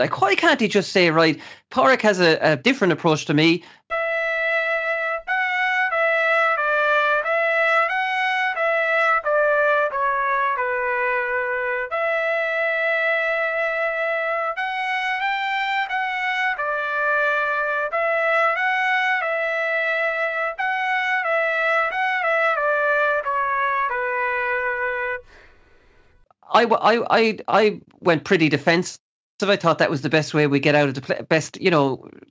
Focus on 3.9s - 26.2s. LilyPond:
\new Staff \with { instrumentName = "trumpet" } { \time 4/4 \tempo 4 = 90 e''2 fis''4 e''4 | d''4 e''4 fis''4 e''4 | d''4 cis''4 b'2 | e''1 |
fis''4 g''4 fis''4 d''4~ | d''4 e''4 fis''4 e''4~ | e''4 fis''4 e''4 fis''8 e''8 | d''4 cis''4 b'2 | }